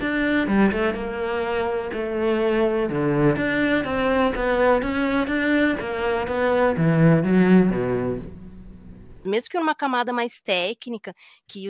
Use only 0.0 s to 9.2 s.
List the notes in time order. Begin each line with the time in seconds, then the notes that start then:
0.00 D4
0.47 G3
0.71 A3
0.94 A#3
1.93 A3
2.89 D3
3.36 D4
3.84 C4
4.34 B3
4.82 C#4
5.27 D4
5.79 A#3
6.27 B3
6.77 E3
7.23 F#3
7.69 B2